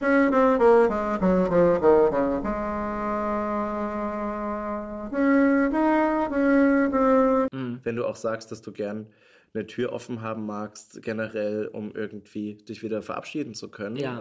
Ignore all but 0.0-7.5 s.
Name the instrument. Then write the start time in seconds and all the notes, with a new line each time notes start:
bassoon
0.01 C#4
0.31 C4
0.58 A#3
0.88 G#3
1.20 F#3
1.49 F3
1.80 D#3
2.10 C#3
2.43 G#3
5.11 C#4
5.71 D#4
6.30 C#4
6.91 C4